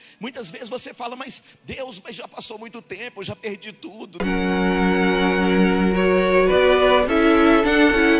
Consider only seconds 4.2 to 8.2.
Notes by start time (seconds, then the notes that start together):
4.20 F#3 C#4 A#4 F#5
5.91 F#4 C#5
6.46 B4 D5
6.52 B3
7.06 C#4 E4 A4 E5
7.63 D4 F#5
7.91 C#4 E4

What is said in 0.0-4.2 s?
muitas vezes você fala, mas Deus, mas já passou muito tempo, já perdi tudo.